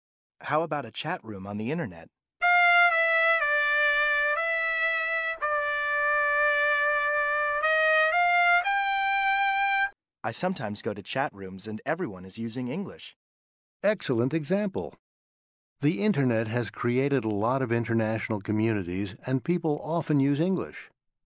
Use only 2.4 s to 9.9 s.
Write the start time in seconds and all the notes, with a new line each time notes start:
2.41 F5
2.90 E5
3.40 D5
4.36 E5
5.41 D5
7.62 D#5
8.11 F5
8.64 G5